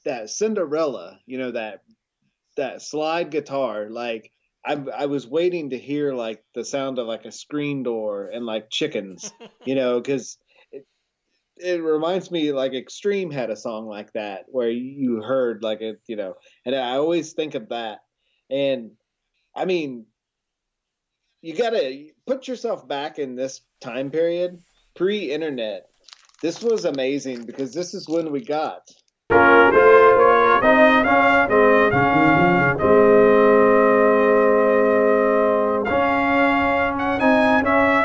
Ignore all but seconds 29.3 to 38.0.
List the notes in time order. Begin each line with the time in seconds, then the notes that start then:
29.30 A#3 C#4 F4 A#4
29.71 A3 F4 C5
30.15 A#3 C#5
30.42 A#4
30.61 C4 D#4 G#4 D#5
31.04 C#4 F5
31.48 G#3 C4 D#5
31.91 C#3 C#4 F5
32.12 D#3
32.36 F3
32.58 C#3
32.78 G#3 C4 D#5
35.84 C#4 F5
36.98 F#5
37.19 C4 D#4 G#5
37.62 C#4 E5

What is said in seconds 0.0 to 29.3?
that Cinderella, you know that that slide guitar, like I I was waiting to hear like the sound of like a screen door and like chickens, you know, because it, reminds me like Extreme had a song like that where you heard like it, you know, and I always think of that, and I mean you gotta put yourself back in this time period pre-internet. This was amazing because this is when we got